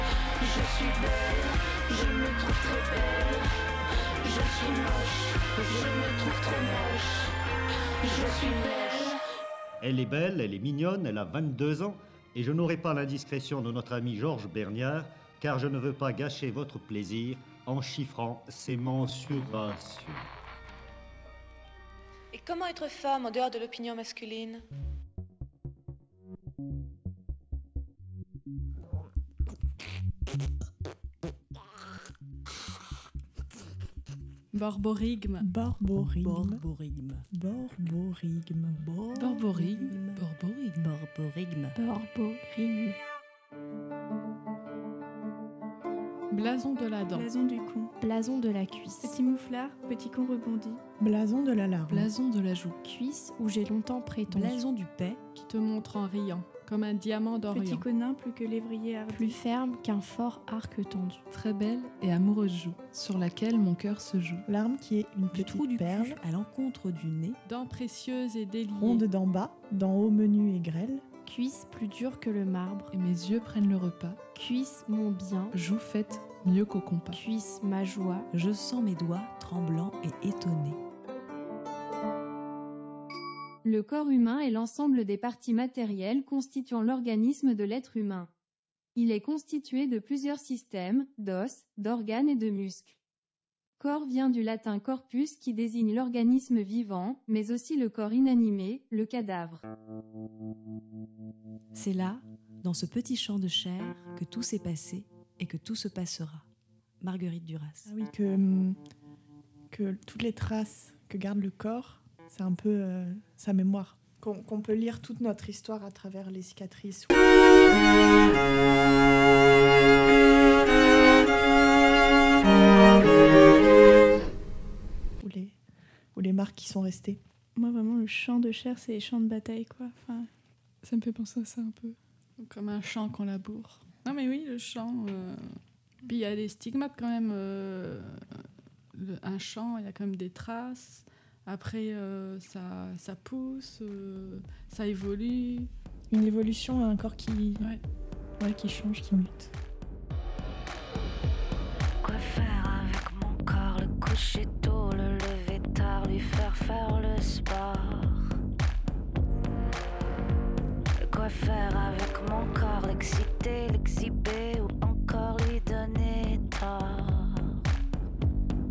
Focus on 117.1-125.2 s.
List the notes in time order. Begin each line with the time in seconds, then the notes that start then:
117.10 D#4 F#4 A#4 F#5
117.71 G#3 D#4 G#4
118.32 C#3 C#4 F5
120.10 C#4
120.65 C4 D#4 F#5
121.24 C#4 F5
122.42 G3 A#4 D#5
122.73 A#3
123.01 D#3 D#4 G#4 C#5
123.32 G4
123.58 G#3 G#4 C5